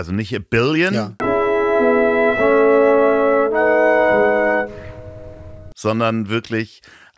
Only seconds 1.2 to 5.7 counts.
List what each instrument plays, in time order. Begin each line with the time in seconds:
1.20 tuba C#4, trombone E4, horn G#4, trumpet E5
1.78 tuba B3
2.36 tuba A3, trombone C#4, horn C#5
3.50 trombone D#4, trumpet F#5
3.57 horn B4
4.11 tuba G#3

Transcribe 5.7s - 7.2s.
sondern wirklich